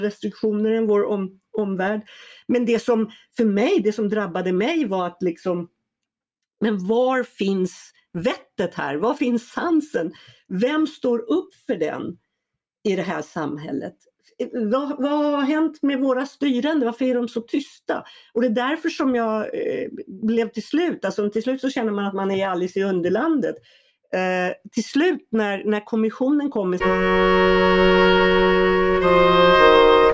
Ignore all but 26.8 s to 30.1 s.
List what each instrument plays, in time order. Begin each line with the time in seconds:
26.80 bassoon F#3, clarinet F#4, oboe A#4, flute C#5
29.00 bassoon F3, oboe C5, flute D#5
29.57 bassoon D#3